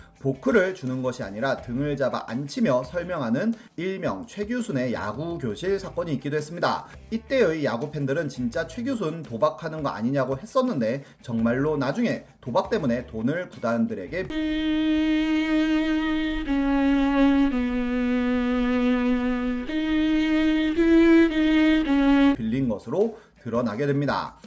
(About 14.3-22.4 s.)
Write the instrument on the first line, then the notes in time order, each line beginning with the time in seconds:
viola
14.30 D#4
16.46 C#4
17.51 B3
19.68 D#4
20.76 E4
21.30 D#4
21.86 C#4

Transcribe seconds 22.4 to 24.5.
빌린 것으로 드러나게 됩니다.